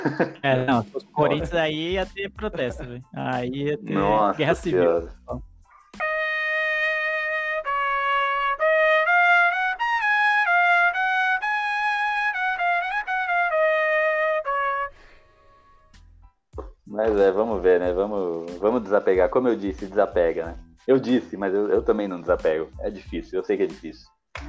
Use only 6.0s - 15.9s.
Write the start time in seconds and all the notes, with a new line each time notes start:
6.00 D#5
7.64 C#5
8.59 D#5
9.05 F5
9.51 F#5
9.79 A#5
10.01 G#5
10.46 F5
10.93 F#5
11.41 G#5
12.34 F#5
12.58 F5
12.81 F#5
12.91 G#5
13.06 F#5
13.27 F5
13.50 D#5
14.44 C#5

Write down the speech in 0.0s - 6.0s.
É, não, os Corinthians aí ia ter protesto, velho. Aí ia ter Nossa guerra civil.